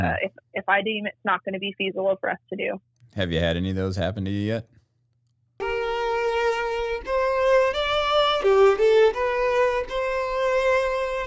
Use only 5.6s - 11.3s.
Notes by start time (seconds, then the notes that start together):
5.60 A#4
7.05 C5
7.73 D5
8.42 G4
8.78 A4
9.13 B4
9.89 C5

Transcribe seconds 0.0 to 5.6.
uh, if, if I deem it's not going to be feasible for us to do. Have you had any of those happen to you yet?